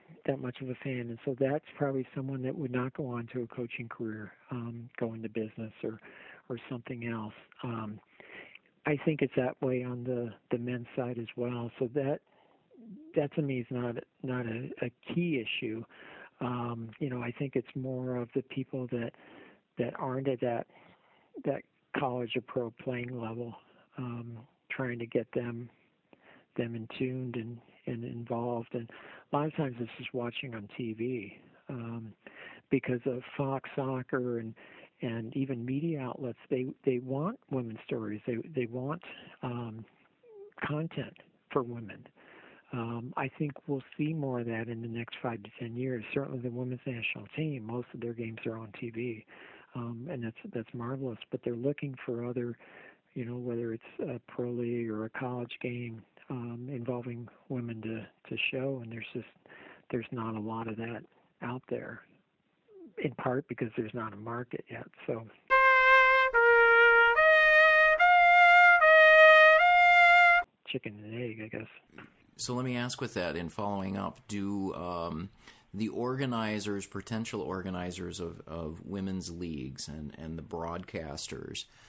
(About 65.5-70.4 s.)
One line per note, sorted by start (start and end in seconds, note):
65.50 66.32 C5
66.33 67.15 A#4
67.15 67.97 D#5
67.98 68.80 F5
68.80 69.59 D#5
69.59 70.41 F5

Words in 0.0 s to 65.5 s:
that much of a fan. And so that's probably someone that would not go on to a coaching career, um, go into business or or something else. Um, I think it's that way on the the men's side as well. So that that to me is not not a, a key issue. Um, you know, I think it's more of the people that that aren't at that that college or pro playing level, um, trying to get them them in tuned and, and involved. And a lot of times it's just watching on TV um, because of Fox Soccer and and even media outlets. They they want women's stories. They they want um, content for women. Um, I think we'll see more of that in the next five to ten years. Certainly, the women's national team, most of their games are on TV, um, and that's that's marvelous. But they're looking for other, you know, whether it's a pro league or a college game um, involving women to to show, and there's just there's not a lot of that out there. In part because there's not a market yet, so